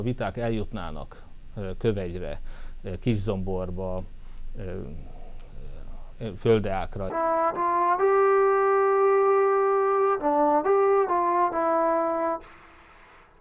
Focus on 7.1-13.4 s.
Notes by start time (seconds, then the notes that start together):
7.10 E4
7.54 F4
7.99 G4
10.20 D4
10.64 G4
11.08 F4
11.52 E4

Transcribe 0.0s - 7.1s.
viták eljutnának eh, Kövegyre, Kiszomborba, Földeákra